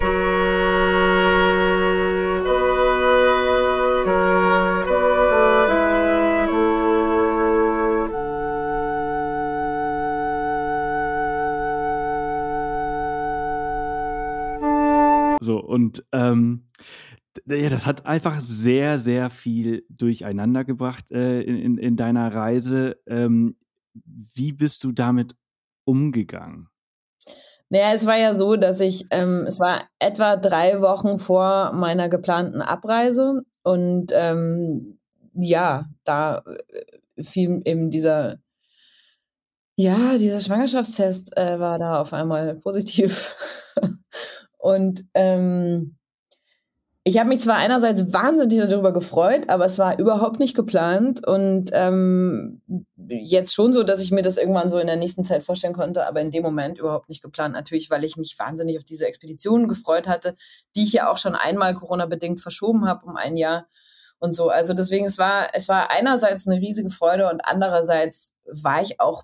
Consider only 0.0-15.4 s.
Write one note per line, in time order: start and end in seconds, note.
0.00 2.44 F#3
0.00 5.67 F#4
0.00 2.40 A#4
0.00 2.42 C#5
2.44 4.05 B3
2.44 4.06 B4
2.44 4.04 D#5
4.04 4.86 F#3
4.04 4.85 A#4
4.04 4.85 C#5
4.85 5.28 B3
4.85 6.47 B4
4.85 5.68 D5
5.29 5.67 A3
5.67 6.48 G#3
5.67 8.10 E4
5.67 6.46 E5
6.46 8.10 A3
6.46 15.38 A4
6.46 8.08 C#5
8.10 14.59 D3
8.10 15.38 D4
8.10 14.59 F#5
14.59 15.38 D4
14.59 15.38 A5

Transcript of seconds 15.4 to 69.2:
So. Und ähm, ja, das hat einfach sehr, sehr viel durcheinander gebracht äh, in, in, in deiner Reise. Ähm, wie bist du damit umgegangen? Naja, es war ja so, dass ich, ähm, es war etwa drei Wochen vor meiner geplanten Abreise und ähm, ja, da äh, fiel eben dieser, ja, dieser Schwangerschaftstest äh, war da auf einmal positiv und ähm, ich habe mich zwar einerseits wahnsinnig darüber gefreut, aber es war überhaupt nicht geplant und ähm, jetzt schon so, dass ich mir das irgendwann so in der nächsten Zeit vorstellen konnte, aber in dem Moment überhaupt nicht geplant. Natürlich, weil ich mich wahnsinnig auf diese Expedition gefreut hatte, die ich ja auch schon einmal Corona-bedingt verschoben habe um ein Jahr und so. Also deswegen, es war, es war einerseits eine riesige Freude und andererseits war ich auch